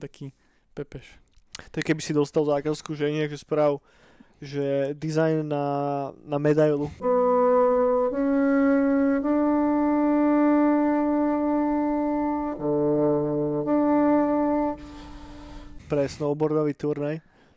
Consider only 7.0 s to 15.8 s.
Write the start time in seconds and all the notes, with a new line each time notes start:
7.00 B3
8.10 C#4
9.22 D4
12.58 D3
13.64 D4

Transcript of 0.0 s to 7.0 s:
taký pepeš. Je keby si dostal zákazku, že nejak, že sprav, že dizajn na, na medailu